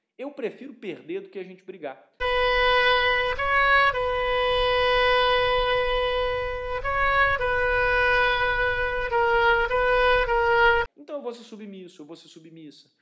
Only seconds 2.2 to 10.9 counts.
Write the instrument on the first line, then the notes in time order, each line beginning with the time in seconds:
oboe
2.20 B4
3.37 C#5
3.93 B4
6.83 C#5
7.39 B4
9.10 A#4
9.69 B4
10.27 A#4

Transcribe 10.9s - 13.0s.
Então eu vou ser submisso, eu vou ser submissa.